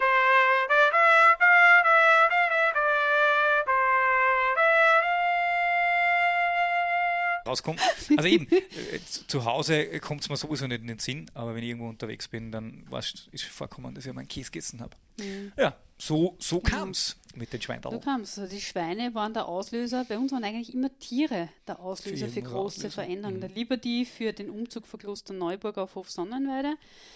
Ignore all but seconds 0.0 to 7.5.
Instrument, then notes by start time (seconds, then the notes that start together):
trumpet
0.00 C5
0.68 D5
0.92 E5
1.39 F5
1.83 E5
2.30 F5
2.50 E5
2.74 D5
3.66 C5
4.56 E5
5.01 F5